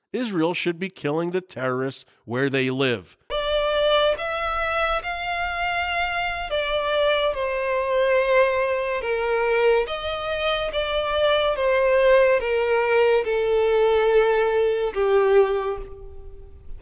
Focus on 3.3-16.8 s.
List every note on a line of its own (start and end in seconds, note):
3.30 4.15 D5
4.17 5.02 E5
5.02 6.50 F5
6.50 7.34 D5
7.34 9.01 C5
9.01 9.86 A#4
9.86 10.71 D#5
10.72 11.55 D5
11.55 12.39 C5
12.39 13.24 A#4
13.24 14.93 A4
14.93 15.78 G4